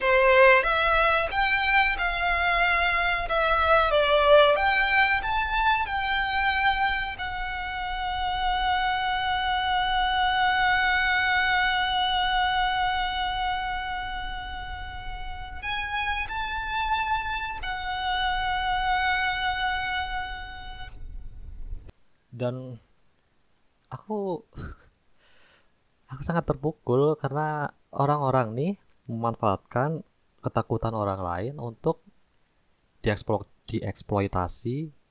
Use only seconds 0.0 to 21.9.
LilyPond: \new Staff \with { instrumentName = "violin" } { \time 4/4 \tempo 4 = 92 c''4 e''4 g''4 f''4~ | f''4 e''4 d''4 g''4 | a''4 g''2 fis''4~ | fis''1~ |
fis''1~ | fis''1 | gis''4 a''2 fis''4~ | fis''1 | }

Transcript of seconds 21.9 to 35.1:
Dan aku aku sangat terpukul karena orang-orang nih memanfaatkan ketakutan orang lain untuk dieksplo dieksploitasi